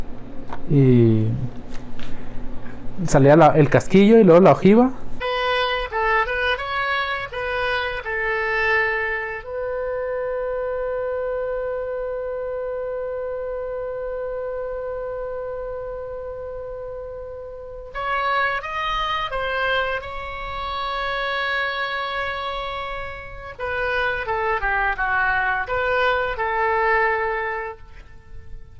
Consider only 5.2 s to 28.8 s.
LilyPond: \new Staff \with { instrumentName = "oboe" } { \time 4/4 \tempo 4 = 85 b'4 a'8 b'8 cis''4 b'4 | a'2 b'2~ | b'1~ | b'1~ |
b'2 cis''4 dis''4 | c''4 cis''2.~ | cis''2 b'4 a'8 g'8 | fis'4 b'4 a'2 | }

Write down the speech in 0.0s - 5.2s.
y salía la- el casquillo y luego la ojiva